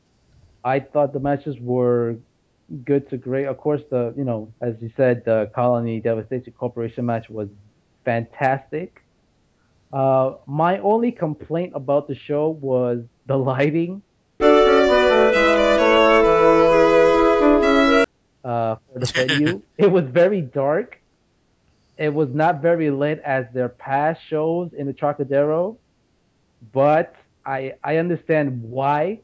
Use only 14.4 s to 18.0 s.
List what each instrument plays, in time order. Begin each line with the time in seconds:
14.40 bassoon D4, horn F#4, clarinet A4, violin D5
14.65 bassoon C#4
14.87 bassoon B3, clarinet B4
15.09 bassoon A3
15.31 bassoon G#3, horn E4, violin E5
15.56 violin D5
15.78 bassoon A3, violin C#5
16.02 clarinet A4
16.22 bassoon E3, violin B4
16.69 clarinet G#4
17.13 bassoon E4
17.40 bassoon D4
17.60 bassoon C#4, violin E5
17.86 clarinet A#4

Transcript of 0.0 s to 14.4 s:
I thought the matches were good to great. Of course, the you know as you said, the Colony Devastation Corporation match was fantastic. Uh, my only complaint about the show was the lighting